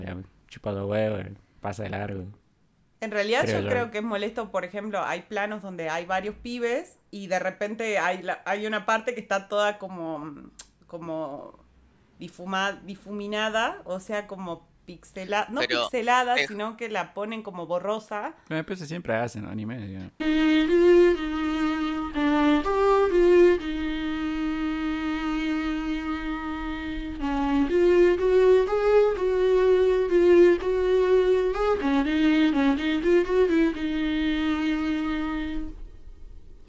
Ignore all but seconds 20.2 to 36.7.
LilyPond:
\new Staff \with { instrumentName = "viola" } { \time 4/4 \tempo 4 = 124 dis'4 f'4 dis'2 | d'4 g'4 f'4 dis'4~ | dis'1~ | dis'2~ dis'8 cis'4 f'8~ |
f'8 fis'4 gis'4 fis'4.~ | fis'8 f'4 fis'2 gis'8 | cis'8 dis'4 cis'8 dis'8 f'8 fis'8 e'8 | dis'1 | }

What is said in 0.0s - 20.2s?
digamos, Chupado huevo, eh, pasa de largo. En realidad Creo yo yo. creo que es molesto, por ejemplo, hay planos donde hay varios pibes y de repente hay, la- hay una parte que está toda como, como difuma- difuminada, o sea, como pixelada, no Pero, pixelada, eh, sino que la ponen como borrosa, Pero eso siempre hacen anime, digamos.